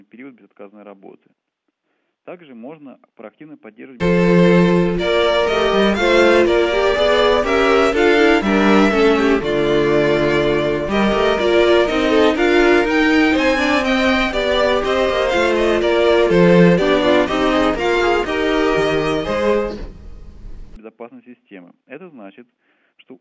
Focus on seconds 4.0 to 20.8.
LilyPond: <<
  \new Staff \with { instrumentName = "violin" } { \time 4/4 \tempo 4 = 122 c''2 d''4 dis''4 | f''4 d''2 e''4 | f''4 e''2 d''4~ | d''2 dis''4 d''4 |
dis''4 f''4 g''4 gis''4 | g''4 d''4 dis''4 f''8 dis''8 | d''4 c''4 d''4 dis''4 | f''4 dis''2. | }
  \new Staff \with { instrumentName = "violin" } { \time 4/4 a'2 ais'2 | c''4 ais'4 d''4 ais'4 | a'4 ais'4 a'8 g'8 f'4~ | f'2 ais'2~ |
ais'8 a'8 ais'2 c''8 d''8 | dis''4 d''4 c''2 | ais'4 a'4 g'8 f'8 dis'4 | f'4 ais'2 c''4 | }
  \new Staff \with { instrumentName = "viola" } { \time 4/4 f'2. g'4 | f'4. g'8 gis'4 g'4 | f'8 e'8 d'4 cis'4 a4~ | a2 g'4 f'4 |
dis'4 f'4 dis'4. d'8 | c'4 g'2 f'4~ | f'2 d'4 g'8 gis'8 | ais'8 gis'8 g'2 gis'4 | }
  \new Staff \with { instrumentName = "cello" } { \time 4/4 f2 ais4 a8 g8 | a4 ais4 b4 cis'4 | d'4 g4 a4 d4~ | d2 g8 a8 ais4 |
c'4 d'4 dis'4 c'4~ | c'4 b4 c'8 ais8 a4 | ais4 f4 b4 c'4 | ais4 dis'4 dis4 gis4 | }
>>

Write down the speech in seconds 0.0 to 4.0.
период безотказной работы. Также можно проактивно поддерживать